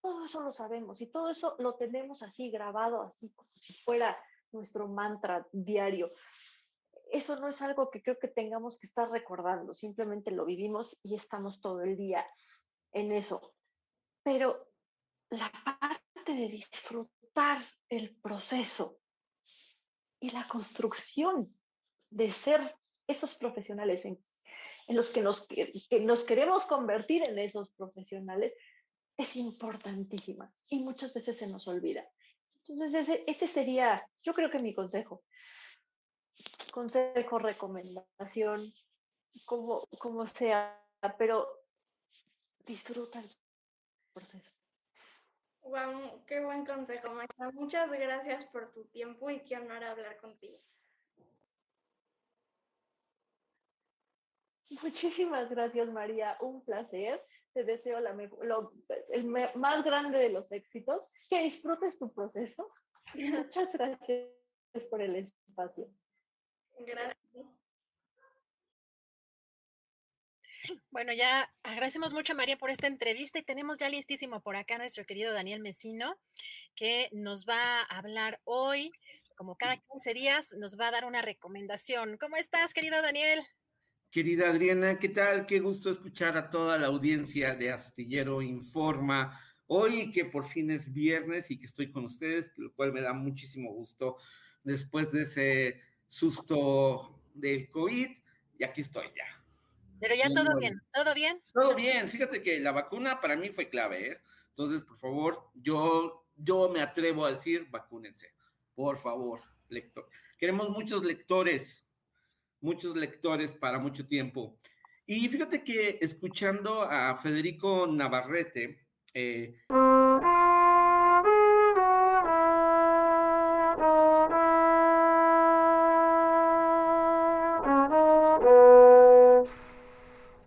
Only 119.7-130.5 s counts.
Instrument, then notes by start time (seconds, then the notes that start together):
trombone
119.70 C4
120.22 F4
121.24 G#4
121.75 F#4
122.24 E4
123.78 D#4
124.30 E4
127.64 C#4
127.89 D#4
128.42 B3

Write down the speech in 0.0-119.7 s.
eso lo sabemos y todo eso lo tenemos así grabado, así como si fuera nuestro mantra diario. Eso no es algo que creo que tengamos que estar recordando, simplemente lo vivimos y estamos todo el día en eso. Pero la parte de disfrutar el proceso y la construcción de ser esos profesionales en en los que nos, nos queremos convertir en esos profesionales es importantísima y muchas veces se nos olvida. Entonces, ese, ese sería, yo creo que mi consejo. Consejo, recomendación, como, como sea, pero disfruta el proceso. Wow, qué buen consejo, Maestra. Muchas gracias por tu tiempo y qué honor hablar contigo. Muchísimas gracias, María. Un placer. Te deseo la el más grande de los éxitos. Que disfrutes tu proceso. Muchas gracias por el espacio. Gracias. Bueno, ya agradecemos mucho a María por esta entrevista y tenemos ya listísimo por acá nuestro querido Daniel Mesino, que nos va a hablar hoy, como cada 15 días, nos va a dar una recomendación. ¿Cómo estás, querido Daniel? Querida Adriana, ¿qué tal? Qué gusto escuchar a toda la audiencia de Astillero Informa. Hoy que por fin es viernes y que estoy con ustedes, lo cual me da muchísimo gusto después de ese susto del COVID. Y aquí estoy ya. Pero ya todo bien, ¿todo bien? Todo bien. Fíjate que la vacuna para mí fue clave, ¿eh? Entonces, por favor, yo, yo me atrevo a decir, vacúnense. Por favor, lector. Queremos muchos lectores muchos lectores para mucho tiempo. Y fíjate que escuchando a Federico Navarrete, eh,